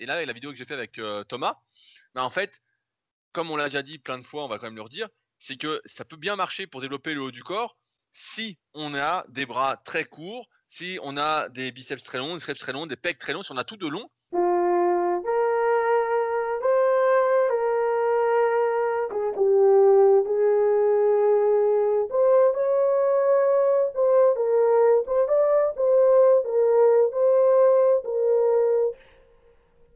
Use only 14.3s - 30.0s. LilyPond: \new Staff \with { instrumentName = "horn" } { \time 4/4 \tempo 4 = 131 f'2 ais'2~ | ais'4 c''2 ais'4~ | ais'2~ ais'8 gis'8 g'4~ | g'4 gis'2.~ |
gis'4 c''4 cis''2~ | cis''4 c''4 ais'4. c''8 | d''4 c''4. ais'4. | c''2 ais'2 | }